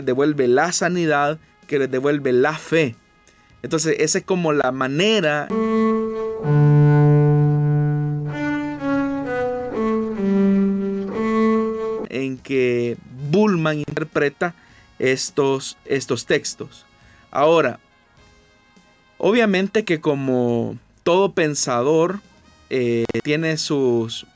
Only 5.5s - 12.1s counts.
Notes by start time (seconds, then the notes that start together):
5.50 A3
6.44 D3
8.32 D4
8.78 C#4
9.24 B3
9.74 A3
10.15 G3
11.15 A3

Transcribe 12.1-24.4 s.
en que Bullman interpreta estos, estos textos. Ahora, obviamente que como todo pensador, eh, tiene sus,